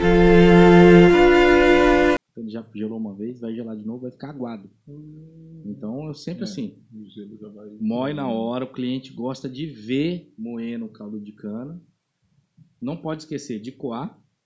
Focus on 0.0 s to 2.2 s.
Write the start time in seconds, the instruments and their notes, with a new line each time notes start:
0.00 cello F3, viola F4, violin A4 F5
1.11 cello D4, violin B4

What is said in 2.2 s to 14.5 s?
então ele já gelou uma vez, vai gelar de novo, vai ficar aguado. Então eu sempre É. assim, Moe na hora, o cliente gosta de ver moendo o caldo de cana. Não pode esquecer de coar.